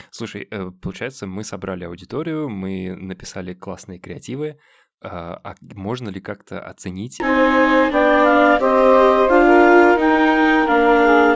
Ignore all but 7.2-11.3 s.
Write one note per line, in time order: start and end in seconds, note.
7.20 7.89 C4
7.20 7.90 D#4
7.20 7.91 C5
7.20 7.90 G#5
7.90 8.58 B3
7.90 8.59 D4
7.90 8.59 D5
7.90 8.24 G5
8.24 8.59 F5
8.58 9.27 C4
8.58 9.28 G4
8.58 9.45 C5
8.58 9.29 D#5
9.28 9.95 D4
9.28 9.97 F4
9.28 9.98 F5
9.45 11.01 A#4
9.95 10.64 D#4
9.95 10.66 D#4
9.95 10.67 G5
10.67 11.35 A#3
10.67 11.35 D4
10.67 11.35 F5
11.01 11.35 G#4